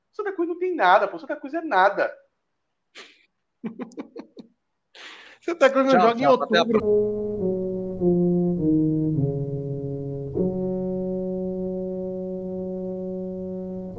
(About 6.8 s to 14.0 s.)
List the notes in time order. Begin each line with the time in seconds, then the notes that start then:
6.80 G#3
7.39 F#3
7.99 F3
8.57 D#3
9.15 C#3
10.37 F#3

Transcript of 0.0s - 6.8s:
Santa Cruz não tem nada, pô. Santa Cruz é nada. Santa Cruz não tchau, joga tchau, em outubro.